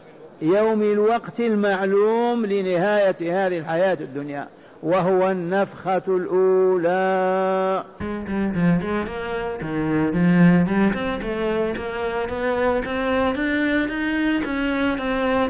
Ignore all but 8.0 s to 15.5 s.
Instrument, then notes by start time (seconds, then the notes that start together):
cello
8.00 G#3
8.27 G3
8.54 F3
8.81 G#3
9.06 A#3
9.61 D#3
10.13 F3
10.66 G3
10.93 C4
11.21 A3
11.76 A#3
12.29 B3
12.85 C4
13.35 D4
13.89 D#4
14.44 C#4
14.98 C4